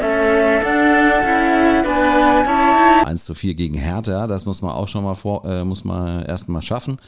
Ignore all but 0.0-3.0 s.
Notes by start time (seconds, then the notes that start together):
0.00 A3 C#4 A4 E5
0.60 D4 F#5
1.22 C#4 E4
1.83 B3 D4 B4 G#5
2.45 C#4 E4 C#5 A5
2.75 D#4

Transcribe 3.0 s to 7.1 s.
1 zu 4 gegen Hertha, das muss man auch schon mal vor, äh, muss man erst mal schaffen.